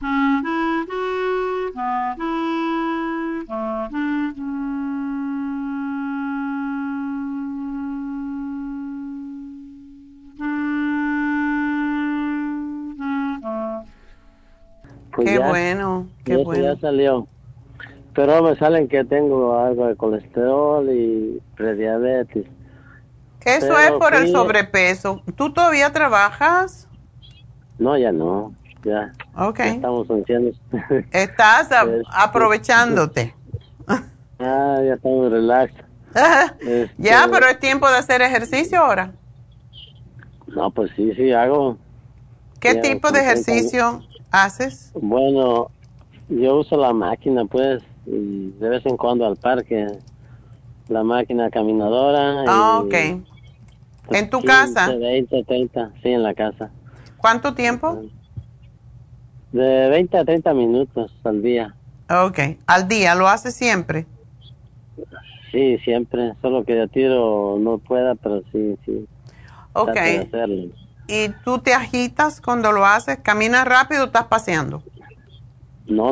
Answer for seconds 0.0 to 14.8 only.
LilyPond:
\new Staff \with { instrumentName = "clarinet" } { \time 4/4 \tempo 4 = 139 cis'4 e'4 fis'2 | b4 e'2. | a4 d'4 cis'2~ | cis'1~ |
cis'1~ | cis'1 | d'1~ | d'2 cis'4 a4 | }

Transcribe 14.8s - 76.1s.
Pues qué bueno, qué bueno. Ya salió. Pero me salen que tengo algo de colesterol y prediabetes. Eso es por el sobrepeso. ¿Tú todavía trabajas? No, ya no. Ya. Ok. ya estamos ancianos. Estás a- aprovechándote. ah, ya estamos relax. ya, Este, pero es tiempo de hacer ejercicio ahora. No, pues sí, sí, hago. ¿Qué Ya, tipo de ejercicio haces? Bueno, yo uso la máquina, pues, y de vez en cuando al parque. La máquina caminadora. Ah, y ok. ¿En tu 15, casa? 20, 30, sí, en la casa. ¿Cuánto tiempo? De 20 a 30 minutos al día. Ok. ¿Al día? ¿Lo haces siempre? Sí, siempre. Solo que de tiro no pueda, pero sí, sí. Ok. ¿Y tú te agitas cuando lo haces? ¿Caminas rápido o estás paseando? No,